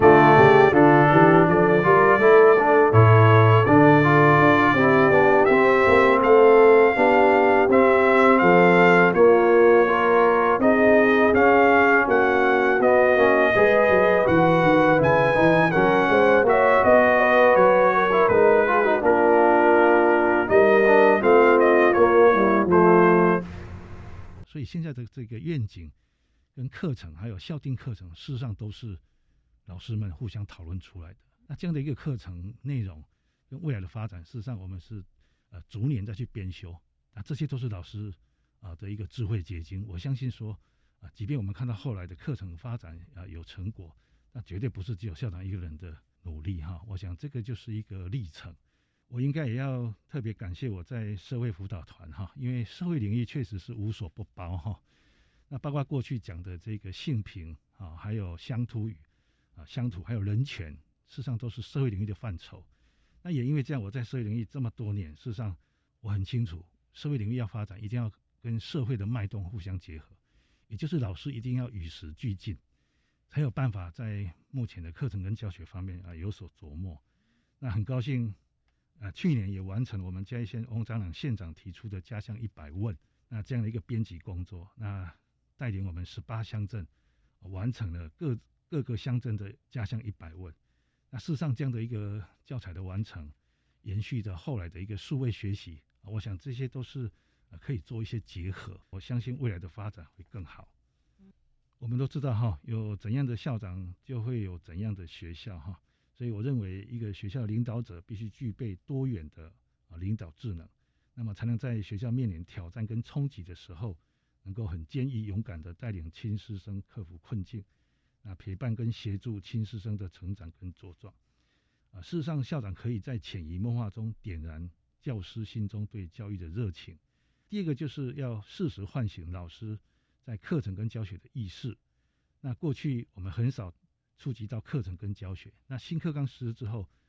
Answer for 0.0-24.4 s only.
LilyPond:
<<
  \new Staff \with { instrumentName = "trumpet" } { \time 4/4 \tempo 4 = 82 d''4 a'4 d''2 | cis''4 d''2~ d''8 e''8~ | e''8 f''2 e''4 f''8~ | f''8 cis''2 dis''4 f''8~ |
f''8 fis''4 dis''2 fis''8~ | fis''8 gis''4 fis''4 e''8 dis''4 | cis''4 b'4 ais'2 | dis''4 f''8 dis''8 cis''4 c''4 | }
  \new Staff \with { instrumentName = "horn" } { \time 4/4 f'8 g'8 f'8 g'8 a'8 ais'8 a'4~ | a'2~ a'8 g'4.~ | g'8 a'4 g'2 a'8~ | a'8 f'4 ais'4 gis'4.~ |
gis'8 fis'2 b'4.~ | b'4. ais'8 c''8 cis''8 dis''8 b'8~ | b'8 ais'4 gis'16 fis'16 f'2 | ais'4 f'4. e'8 f'4 | }
  \new Staff \with { instrumentName = "trombone" } { \time 4/4 a4 d'4. f'8 e'8 d'8 | e'4 d'8 f'4 e'8 d'8 c'8~ | c'4. d'4 c'4.~ | c'8 ais4 f'4 dis'4 cis'8~ |
cis'4. b8 cis'8 gis'4 fis'8~ | fis'8 e'8 dis'8 cis'4 fis'4.~ | fis'8. e'16 dis'8 f'16 dis'16 d'2 | dis'8 d'8 c'4 ais8 g8 a4 | }
  \new Staff \with { instrumentName = "tuba" } { \time 4/4 d8 cis8 d8 e8 f8 g8 a4 | a,4 d4 d'8 c'8 b8 c'8 | ais8 a4 b4 c'4 f8~ | f8 ais2 c'4 cis'8~ |
cis'8 ais4 b8 ais8 gis8 fis8 e8 | dis8 cis8 e8 fis8 gis8 ais8 b4 | fis4 gis4 ais2 | g4 a4 ais4 f4 | }
>>